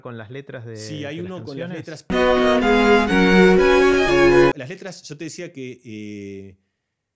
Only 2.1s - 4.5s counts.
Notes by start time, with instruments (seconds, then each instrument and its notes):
2.10 viola B3, cello B3, violin F#4 D#5
2.38 cello A#3
2.60 cello G#3, violin G#4 F5
3.07 cello F#3, viola C#4, violin A#4 F#5
3.35 viola F#4
3.57 cello C#4, violin B4 G#5
3.81 violin C#5
3.97 violin D#5
4.06 cello C#3, viola F4, violin C#5
4.30 violin B4